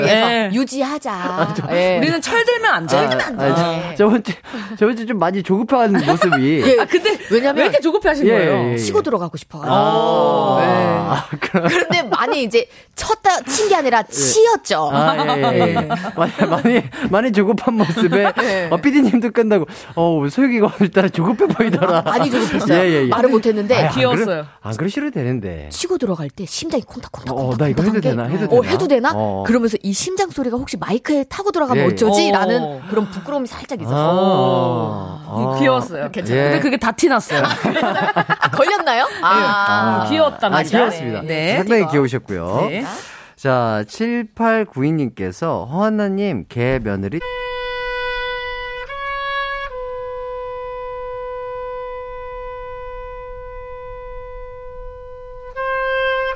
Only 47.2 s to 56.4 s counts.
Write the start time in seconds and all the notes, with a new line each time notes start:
47.20 B4
48.87 C#5
49.70 B4
55.55 C5